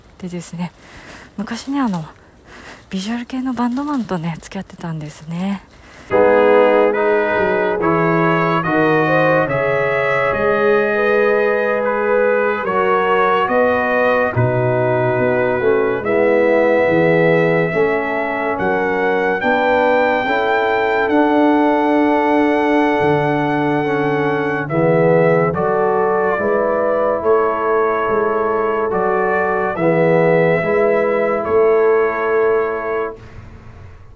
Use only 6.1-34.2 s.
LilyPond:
<<
  \new Staff \with { instrumentName = "trumpet" } { \time 4/4 \tempo 4 = 71 gis'4 b'4 cis''4 dis''4 | e''4 dis''4.~ dis''16 b'4 cis''16~ | cis''8. dis''4 b'2 e''16~ | e''2~ e''8. fis''4 g''16~ |
g''4.~ g''16 fis''2~ fis''16~ | fis''2 e''4 d''4~ | d''4 cis''2 d''4 | e''2 cis''2 | }
  \new Staff \with { instrumentName = "horn" } { \time 4/4 dis'4 gis'2 ais'8 c''8 | cis''4.~ cis''16 b'2 ais'16~ | ais'8. b'4 fis'2 e'16~ | e'8. gis'4 a'4 ais'4 b'16~ |
b'8. a'2.~ a'16~ | a'2 gis'4 a'4 | b'4 a'2. | gis'4 b'4 a'2 | }
  \new Staff \with { instrumentName = "trombone" } { \time 4/4 b4 dis'4 e'4 fis'4 | gis'2.~ gis'8. fis'16~ | fis'4.~ fis'16 dis'4. cis'8 b16~ | b4.~ b16 cis'2 d'16~ |
d'8. e'4 d'2~ d'16~ | d'4 cis'4 b4 fis'4 | e'2. fis'4 | b4 e'2. | }
  \new Staff \with { instrumentName = "tuba" } { \time 4/4 gis4. fis8 e4 dis4 | cis4 gis2~ gis8. fis16~ | fis8. b4 b,4 b8 a8 gis16~ | gis8. e4 a4 fis4 b16~ |
b8. cis'4 d'2~ d'16 | d2 e4 fis4 | gis4 a4 gis4 fis4 | e4 gis4 a2 | }
>>